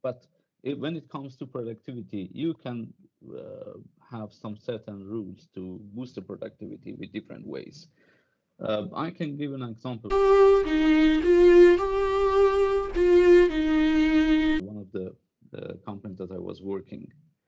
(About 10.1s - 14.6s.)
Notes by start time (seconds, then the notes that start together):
10.10 G4
10.65 D#4
11.23 F4
11.78 G4
12.95 F4
13.49 D#4